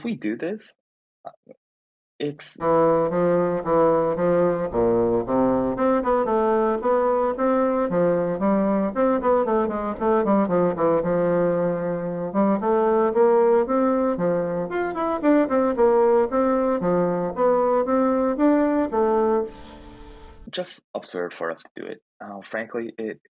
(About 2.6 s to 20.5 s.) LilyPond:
\new Staff \with { instrumentName = "bassoon" } { \time 4/4 \tempo 4 = 114 e4 f4 e4 f4 | ais,4 c4 c'8 b8 a4 | b4 c'4 f4 g4 | c'8 b8 a8 gis8 a8 g8 f8 e8 |
f2~ f8 g8 a4 | ais4 c'4 f4 f'8 e'8 | d'8 c'8 ais4 c'4 f4 | b4 c'4 d'4 a4 | }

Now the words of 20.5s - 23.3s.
just absurd for us to do it. Uh, frankly, it